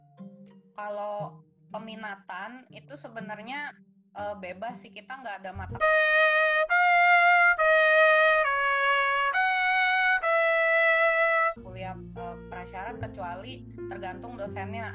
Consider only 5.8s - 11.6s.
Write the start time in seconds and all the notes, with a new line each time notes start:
5.80 D#5
6.69 F5
7.57 D#5
8.44 C#5
9.33 F#5
10.21 E5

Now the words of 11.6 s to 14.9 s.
kuliah uh, prasyarat kecuali tergantung dosennya.